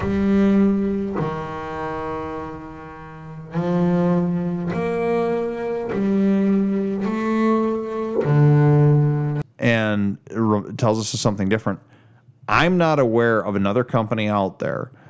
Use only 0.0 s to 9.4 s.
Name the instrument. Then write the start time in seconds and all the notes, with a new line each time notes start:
double bass
0.00 G3
1.19 D#3
3.53 F3
4.73 A#3
5.92 G3
7.05 A3
8.24 D3